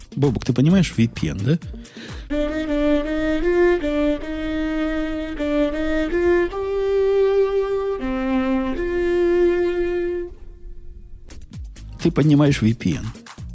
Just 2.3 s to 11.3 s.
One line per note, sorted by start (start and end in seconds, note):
2.30 2.49 D4
2.49 2.67 D#4
2.67 3.04 D4
3.04 3.42 D#4
3.42 3.80 F4
3.81 4.19 D4
4.21 5.35 D#4
5.38 5.72 D4
5.72 6.10 D#4
6.10 6.48 F4
6.51 7.99 G4
7.99 8.75 C4
8.76 10.28 F4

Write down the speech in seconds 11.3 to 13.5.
Ты поднимаешь VPN,